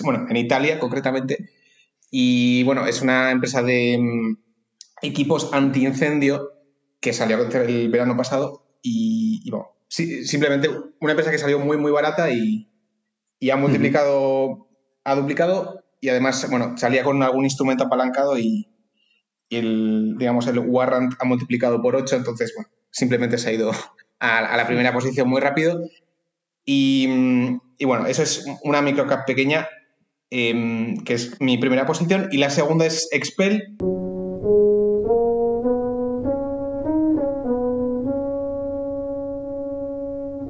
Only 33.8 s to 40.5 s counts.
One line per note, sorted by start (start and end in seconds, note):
33.80 34.41 F#3
34.43 35.03 G#3
35.04 35.62 A#3
35.62 36.23 B3
36.23 36.84 C#4
36.84 37.14 D#4
37.16 37.44 C#4
37.44 38.04 B3
38.04 40.46 C#4